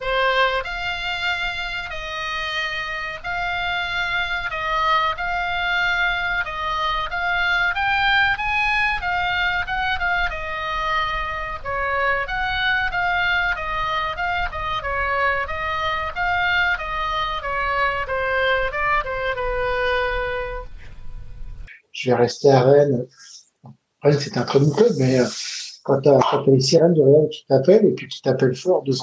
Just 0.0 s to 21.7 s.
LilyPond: \new Staff \with { instrumentName = "oboe" } { \time 4/4 \tempo 4 = 93 c''4 f''2 dis''4~ | dis''4 f''2 dis''4 | f''2 dis''4 f''4 | g''4 gis''4 f''4 fis''8 f''8 |
dis''2 cis''4 fis''4 | f''4 dis''4 f''8 dis''8 cis''4 | dis''4 f''4 dis''4 cis''4 | c''4 d''8 c''8 b'2 | }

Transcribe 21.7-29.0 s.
je vais rester à Rennes. Rennes, c'est un très bon club, mais euh, quand tu as, les sirènes de Rennes qui t'appellent et puis qui t'appellent fort deux